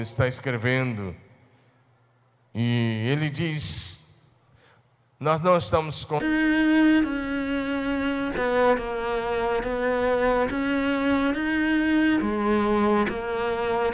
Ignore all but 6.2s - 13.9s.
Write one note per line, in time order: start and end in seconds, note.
6.20 7.03 D#4
7.03 8.32 C#4
8.36 8.77 B3
8.77 9.62 A#3
9.62 10.48 B3
10.50 11.34 C#4
11.34 12.20 D#4
12.21 13.06 G#3
13.08 13.93 A#3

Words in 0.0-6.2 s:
está escrevendo, e ele diz: Nós não estamos com